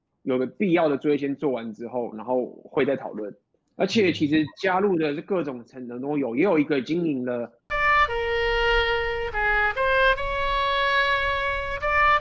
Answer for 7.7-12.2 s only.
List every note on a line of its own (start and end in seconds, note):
7.70 8.08 D5
8.08 9.31 A#4
9.33 9.74 G#4
9.75 10.16 C5
10.16 11.80 C#5
11.81 12.20 D5